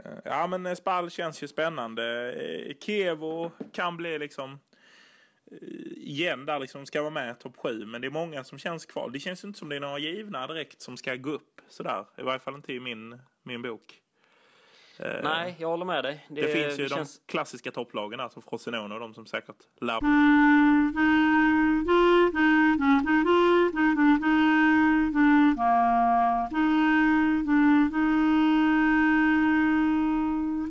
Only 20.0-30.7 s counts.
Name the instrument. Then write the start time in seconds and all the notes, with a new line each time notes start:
clarinet
20.01 D4
20.93 D#4
21.85 F4
22.32 D#4
22.78 C#4
23.03 D#4
23.24 F4
23.72 D#4
23.95 D4
24.19 D#4
25.11 D4
25.55 A#3
26.51 D#4
27.44 D4
27.90 D#4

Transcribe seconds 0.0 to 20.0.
ja, men Spall känns ju spännande. Eh, Kevo kan bli liksom eh, igen där liksom ska vara med topp 7 men det är många som känns kvar. Det känns inte som det är några givna direkt som ska gå upp sådär. I varje fall inte i min, min bok. Eh, Nej, jag håller med dig. Det, det finns ju det de klassiska topplagen som Frosinone och de som säkert lär